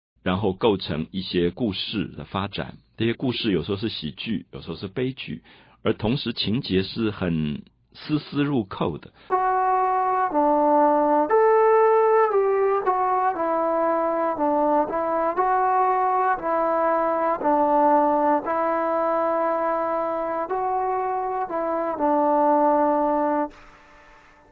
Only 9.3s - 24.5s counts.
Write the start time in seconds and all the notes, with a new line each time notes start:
9.30 F#4
10.31 D4
11.29 A4
12.30 G4
12.85 F#4
13.35 E4
14.37 D4
14.88 E4
15.36 F#4
16.38 E4
17.41 D4
18.45 E4
20.48 F#4
21.48 E4
21.97 D4